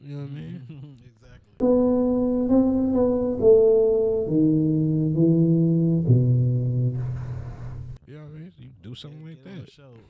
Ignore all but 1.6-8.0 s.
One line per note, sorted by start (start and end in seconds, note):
1.60 2.48 B3
2.48 2.93 C4
2.93 3.38 B3
3.40 4.27 A3
4.27 5.15 D#3
5.15 6.04 E3
6.07 6.96 B2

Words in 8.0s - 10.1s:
You know what I mean? You do something like Get that. Show.